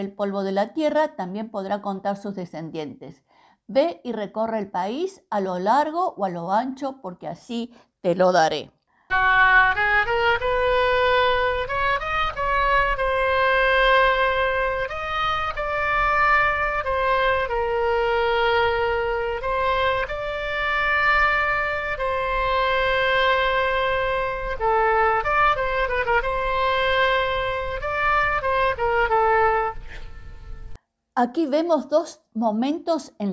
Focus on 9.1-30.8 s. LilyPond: \new Staff \with { instrumentName = "oboe" } { \time 4/4 \tempo 4 = 93 fis'4 gis'8 ais'8 b'2 | cis''8 dis''8 cis''4 c''2~ | c''4 dis''4 d''2 | c''4 ais'2. |
c''4 d''2. | c''1 | a'4 d''8 c''8 b'16 ais'16 c''4.~ | c''4 d''4 c''8 ais'8 a'4 | }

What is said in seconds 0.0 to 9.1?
el polvo de la tierra, también podrá contar sus descendientes. Ve y recorre el país a lo largo o a lo ancho, porque así te lo daré.